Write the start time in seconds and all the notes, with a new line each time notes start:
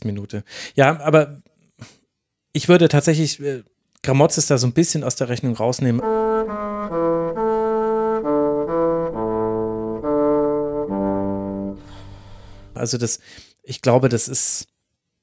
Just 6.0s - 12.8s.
6.00 A3
6.46 G#3
6.89 E3
7.34 A3
8.21 D3
8.66 E3
9.12 A2
10.01 D3
10.86 G2